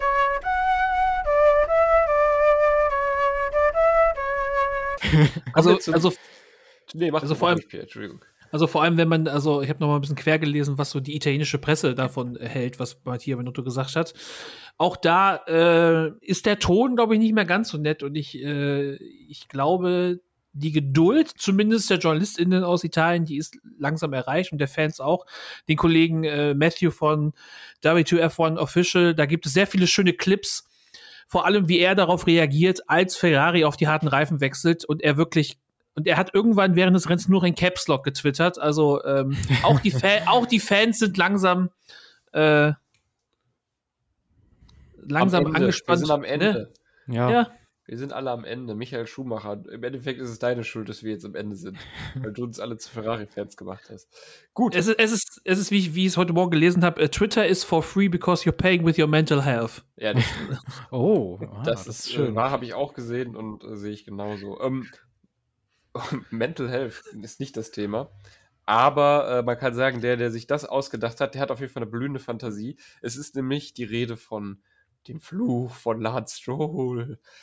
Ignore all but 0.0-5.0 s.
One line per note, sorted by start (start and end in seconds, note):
0.00 0.40 C#5
0.42 1.24 F#5
1.24 1.66 D5
1.67 2.07 E5
2.07 2.89 D5
2.89 3.51 C#5
3.52 3.72 D5
3.73 4.14 E5
4.15 4.97 C#5